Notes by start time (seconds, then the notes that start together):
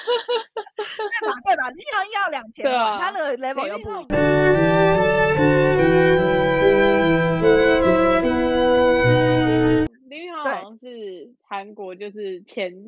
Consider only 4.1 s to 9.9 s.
4.10 D3 F#4 D5 A5
4.53 E3 G4
4.93 F#3 A4
5.34 D3 F#4 C5
5.75 E3 B4 G5
6.17 F#3 E4
6.60 G3
6.99 E3
7.40 A3 C5 F#5
7.81 F#3 E5
8.22 B3 B4 F#5
9.03 B2 D#4
9.45 A4